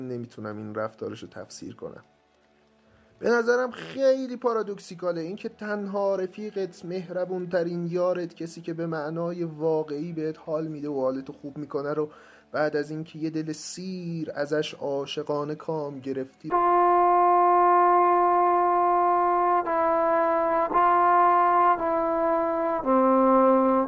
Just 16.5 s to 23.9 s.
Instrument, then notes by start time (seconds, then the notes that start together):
trombone
16.50 F4
19.64 E4
20.72 F4
21.78 E4
22.83 C4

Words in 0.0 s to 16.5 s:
نمی‌تونم این رفتارش رو تفسیر کنم. به نظرم خیلی پارادوکسیکاله. اینکه تنها رفیقت مهربون ترین یارت کسی که به معنای واقعی بهت حال میده و حالتو خوب می‌کنه رو بعد از اینکه یه دل سیر ازش عاشقانه کام گرفتی